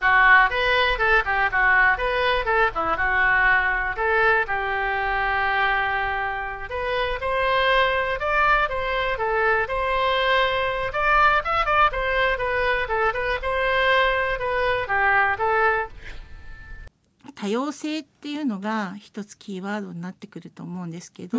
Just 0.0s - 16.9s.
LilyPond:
\new Staff \with { instrumentName = "oboe" } { \time 4/4 \tempo 4 = 121 fis'4 b'4 a'8 g'8 fis'4 | b'4 a'8 e'8 fis'2 | a'4 g'2.~ | g'4. b'4 c''4.~ |
c''8 d''4 c''4 a'4 c''8~ | c''2 d''4 e''8 d''8 | c''4 b'4 a'8 b'8 c''4~ | c''4 b'4 g'4 a'4 | }